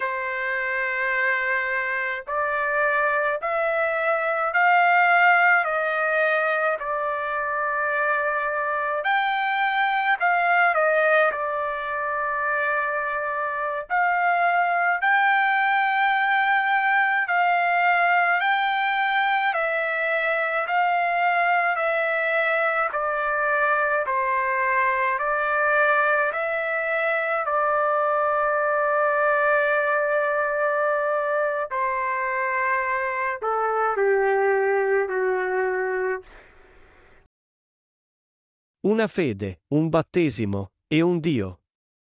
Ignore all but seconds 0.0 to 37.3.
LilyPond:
\new Staff \with { instrumentName = "trumpet" } { \time 4/4 \tempo 4 = 53 c''2 d''4 e''4 | f''4 dis''4 d''2 | g''4 f''8 dis''8 d''2~ | d''16 f''4 g''2 f''8.~ |
f''16 g''4 e''4 f''4 e''8.~ | e''16 d''4 c''4 d''4 e''8.~ | e''16 d''2.~ d''8. | c''4. a'8 g'4 fis'4 | }